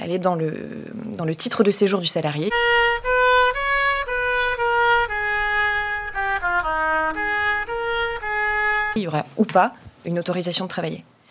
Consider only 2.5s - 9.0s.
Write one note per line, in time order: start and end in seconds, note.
2.50 2.99 A#4
3.03 3.53 B4
3.53 4.05 C#5
4.07 4.57 B4
4.57 5.08 A#4
5.08 6.11 G#4
6.13 6.39 G4
6.41 6.62 F4
6.62 7.14 D#4
7.14 7.66 G#4
7.67 8.19 A#4
8.21 8.96 G#4